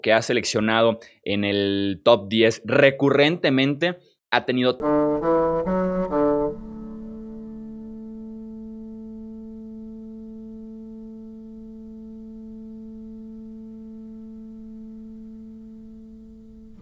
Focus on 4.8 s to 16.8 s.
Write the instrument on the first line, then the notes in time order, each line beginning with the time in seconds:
bassoon
4.80 D3
5.20 E3
5.65 F#3
6.09 D3
6.49 A3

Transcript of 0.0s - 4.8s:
que ha seleccionado en el top 10 recurrentemente ha tenido